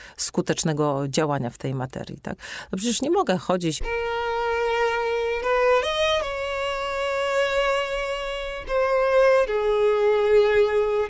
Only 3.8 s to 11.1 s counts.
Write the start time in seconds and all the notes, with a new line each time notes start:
3.83 A#4
5.42 B4
5.82 D#5
6.21 C#5
8.67 C5
9.46 G#4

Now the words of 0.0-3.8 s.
skutecznego działania w tej materii. Tak? No przecież nie mogę chodzić